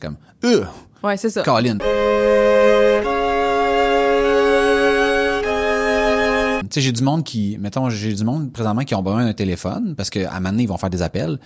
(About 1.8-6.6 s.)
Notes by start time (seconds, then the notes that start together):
1.80 G#3 G#4 C5 D#5
3.03 C#4 C#5 F5
4.23 F#5
5.42 C4 D#5 G#5